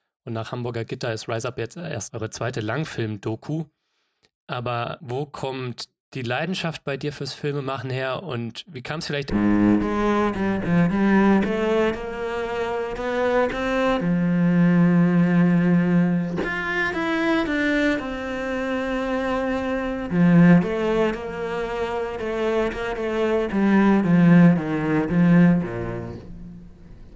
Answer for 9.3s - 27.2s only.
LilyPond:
\new Staff \with { instrumentName = "cello" } { \time 4/4 \tempo 4 = 114 gis,4 gis4 g8 f8 g4 | a4 ais2 b4 | c'4 f2.~ | f4. f'4 e'4 d'8~ |
d'8 c'2.~ c'8~ | c'8 f4 a4 ais4.~ | ais8 a4 ais8 a4 g4 | f4 dis4 f4 ais,4 | }